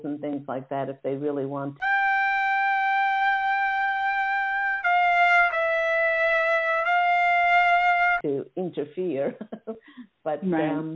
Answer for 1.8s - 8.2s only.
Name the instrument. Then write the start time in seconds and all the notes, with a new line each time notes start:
trumpet
1.80 G5
4.83 F5
5.51 E5
6.85 F5